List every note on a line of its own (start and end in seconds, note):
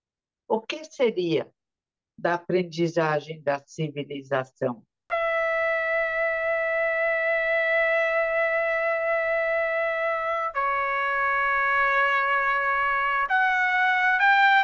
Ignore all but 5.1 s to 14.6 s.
5.10 10.54 E5
10.54 13.27 C#5
13.29 14.19 F#5
14.19 14.64 G5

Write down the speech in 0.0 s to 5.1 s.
O que seria da aprendizagem da civilização?